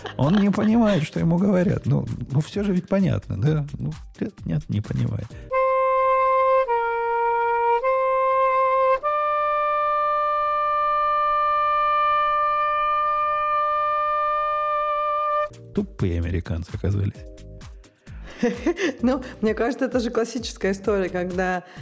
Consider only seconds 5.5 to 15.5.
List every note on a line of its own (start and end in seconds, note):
5.50 6.66 C5
6.66 7.80 A#4
7.80 8.98 C5
9.01 15.48 D5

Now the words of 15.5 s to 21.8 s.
Тупые американцы оказались. Ну, мне кажется, это же классическая история, когда